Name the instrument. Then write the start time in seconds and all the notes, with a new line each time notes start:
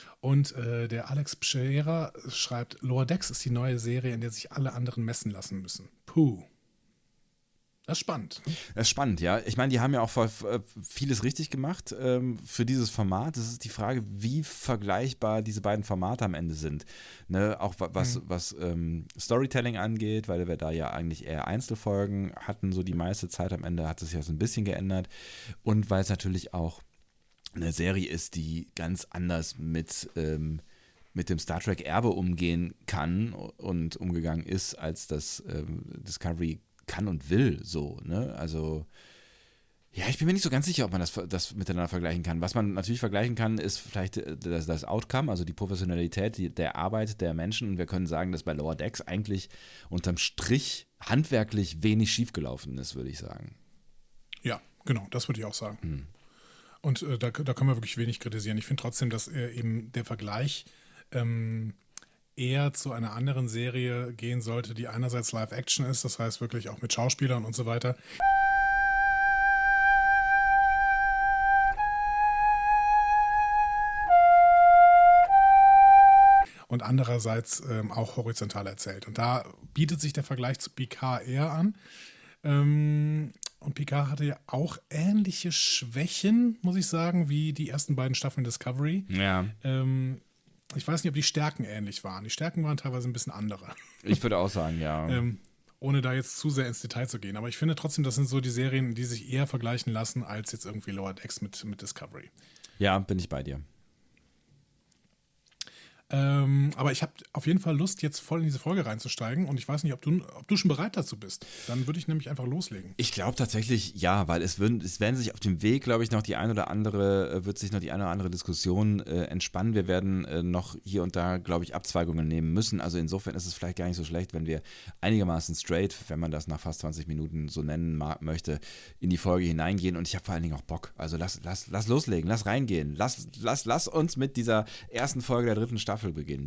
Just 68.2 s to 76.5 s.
flute
68.20 G5
71.77 G#5
74.08 F5
75.27 G5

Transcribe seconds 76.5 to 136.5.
und andererseits ähm, auch horizontal erzählt. Und da bietet sich der Vergleich zu Picard eher an. Ähm, und Picard hatte ja auch ähnliche Schwächen, muss ich sagen, wie die ersten beiden Staffeln Discovery. Ja. Ähm, ich weiß nicht, ob die Stärken ähnlich waren. Die Stärken waren teilweise ein bisschen andere. Ich würde auch sagen, ja. ähm, ohne da jetzt zu sehr ins Detail zu gehen. Aber ich finde trotzdem, das sind so die Serien, die sich eher vergleichen lassen als jetzt irgendwie Lower Decks mit, mit Discovery. Ja, bin ich bei dir. Ähm, aber ich habe auf jeden Fall Lust, jetzt voll in diese Folge reinzusteigen und ich weiß nicht, ob du, ob du schon bereit dazu bist. Dann würde ich nämlich einfach loslegen. Ich glaube tatsächlich ja, weil es, würden, es werden sich auf dem Weg, glaube ich, noch die ein oder andere, äh, wird sich noch die eine oder andere Diskussion äh, entspannen. Wir werden äh, noch hier und da, glaube ich, Abzweigungen nehmen müssen. Also insofern ist es vielleicht gar nicht so schlecht, wenn wir einigermaßen straight, wenn man das nach fast 20 Minuten so nennen möchte, in die Folge hineingehen. Und ich habe vor allen Dingen auch Bock. Also lass, lass, lass loslegen, lass reingehen. Lass, lass, lass uns mit dieser ersten Folge der dritten Staffel Staffel beginnen.